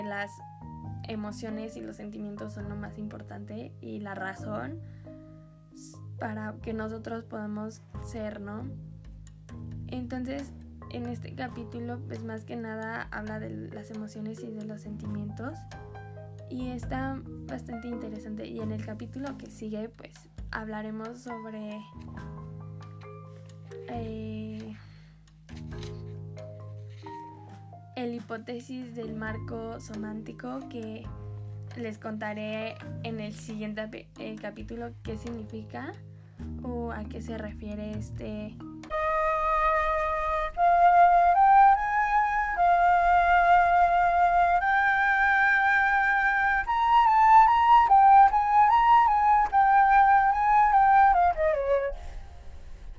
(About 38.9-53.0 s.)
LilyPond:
\new Staff \with { instrumentName = "flute" } { \time 4/4 \tempo 4 = 147 dis''1 | f''2 g''4 gis''4~ | gis''4 f''2.~ | f''2 g''2~ |
g''2. ais''4 | a''4 ais''4 g''4 gis''4 | ais''4 gis''4 g''2 | gis''4 g''4 f''8 dis''8 cis''4 | }